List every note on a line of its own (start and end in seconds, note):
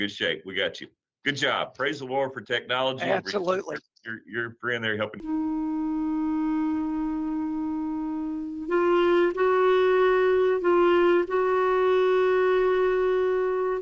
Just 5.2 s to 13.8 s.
5.20 8.68 D#4
8.68 9.32 F4
9.34 10.61 F#4
10.61 11.24 F4
11.27 13.81 F#4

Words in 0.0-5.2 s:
good shape. We got you. Good job. Praise the Lord for technology. Absolutely. Your, your friend there helping